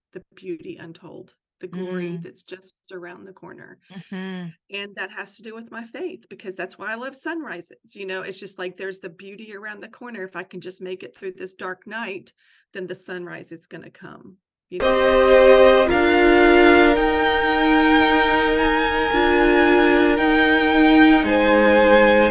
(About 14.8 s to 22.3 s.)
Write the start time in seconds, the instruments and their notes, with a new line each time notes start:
14.80 cello C4, viola G4, violin C5 D#5
15.86 cello D4, viola F4, violin A#4 F5
16.95 cello D#4, viola D#4, violin G5
18.57 violin G#5
19.11 cello D4, viola F4
20.17 viola D#4, cello D#4, violin G5
21.23 cello G#3, violin C5 G#5